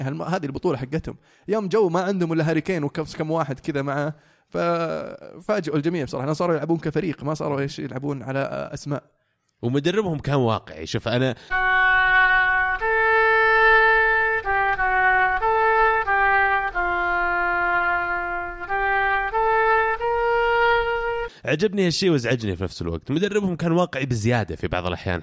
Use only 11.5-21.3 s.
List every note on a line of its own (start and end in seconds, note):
11.50 12.79 F#4
12.80 14.43 A4
14.43 14.76 G4
14.76 15.40 F#4
15.40 16.05 A4
16.05 16.71 G4
16.73 18.67 F4
18.67 19.32 G4
19.32 19.97 A4
19.99 21.28 A#4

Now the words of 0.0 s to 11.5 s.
هذه البطولة حقتهم. يوم جو ما عندهم إلا هاري كين وكم كم واحد كذا معه ففاجئوا الجميع بصراحة. صاروا يلعبون كفريق ما صاروا إيش يلعبون على أسماء. ومدربهم كان واقعي. شوف أنا